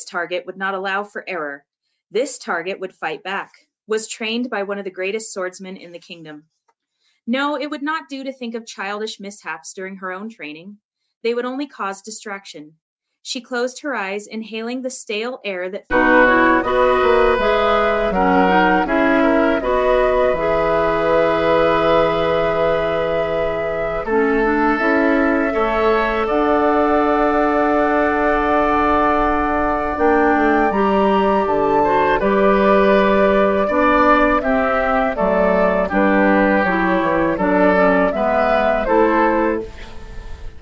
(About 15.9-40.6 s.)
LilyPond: <<
  \new Staff \with { instrumentName = "flute" } { \time 4/4 \tempo 4 = 81 b'8 cis''8 dis''4 e''4 fis''4 | e''4 dis''4 e''2~ | e''2. a'4 | e''2 fis''2~ |
fis''2. g''4 | ais''4 a''4 d''2~ | d''4 e''4 d''4 b'4 | cis''4 d''4 e''4 c''4 | }
  \new Staff \with { instrumentName = "oboe" } { \time 4/4 fis'4 b'2 ais'4 | gis'8 ais'8 b'2.~ | b'2. a'4~ | a'4 cis''4 d''2~ |
d''1~ | d''4. c''8 b'2 | d''4 g'4 a'4 g'4~ | g'4 a'4 b'4 a'4 | }
  \new Staff \with { instrumentName = "clarinet" } { \time 4/4 dis'8 e'8 fis'4 gis'4 cis'8 dis'8 | e'4 fis'4 gis'2~ | gis'2. cis'8 d'8 | e'4 a'2.~ |
a'2. d'4 | g'4. fis'8 g'2 | d'4 c'4 a4 d'4 | e'4 d'8 cis'8 b4 e'4 | }
  \new Staff \with { instrumentName = "bassoon" } { \time 4/4 b,4 b8 ais8 gis4 fis4 | cis'4 b4 e2~ | e2. a4 | cis'4 a4 d'2~ |
d'2. ais8 a8 | g4 d4 g2 | b4 c'4 fis4 g4 | fis8 e8 fis4 gis4 a4 | }
>>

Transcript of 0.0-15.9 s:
target would not allow for error. This target would fight back, was trained by one of the greatest swordsmen in the kingdom. No, it would not do to think of childish mishaps during her own training. They would only cause distraction. She closed her eyes, inhaling the stale air that